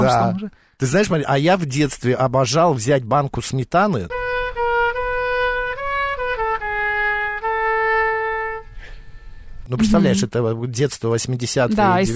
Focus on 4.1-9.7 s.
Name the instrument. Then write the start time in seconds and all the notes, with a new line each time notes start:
oboe
4.10 B4
4.55 A#4
4.94 B4
5.76 C#5
6.17 B4
6.37 A4
6.60 G#4
7.42 A4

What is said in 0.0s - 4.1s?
прошлом уже? Ты знаешь, Мария, а я в детстве обожал взять банку сметаны.